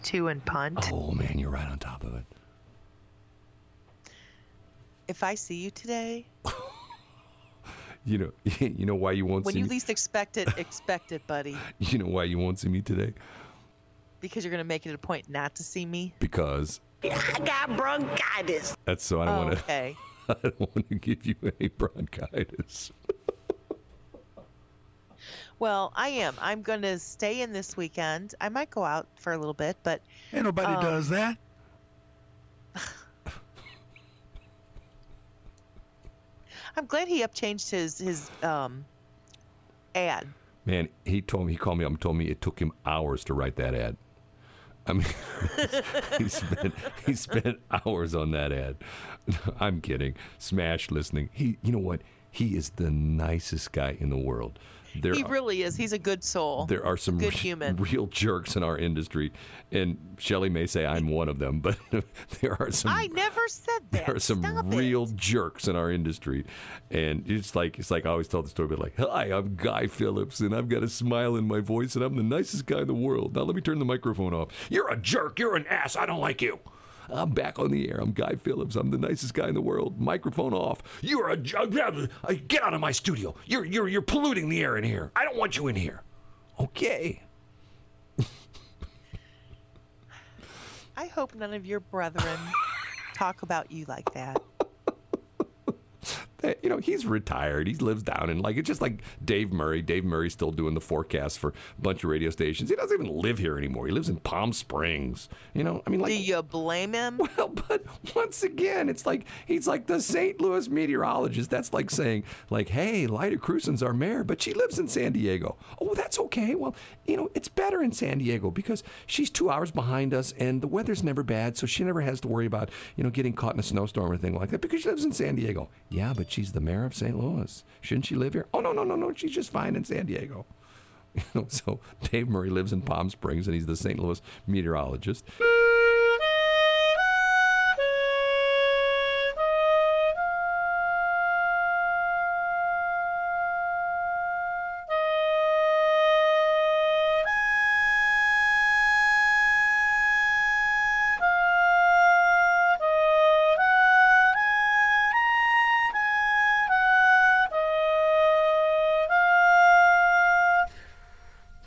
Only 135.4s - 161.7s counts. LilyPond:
\new Staff \with { instrumentName = "clarinet" } { \time 4/4 \tempo 4 = 76 ais'4 dis''4 fis''4 cis''4~ | cis''4 dis''4 f''2~ | f''1 | dis''2. gis''4~ |
gis''1 | f''2 dis''4 fis''4 | gis''4 ais''4 gis''4 fis''4 | dis''2 f''2 | }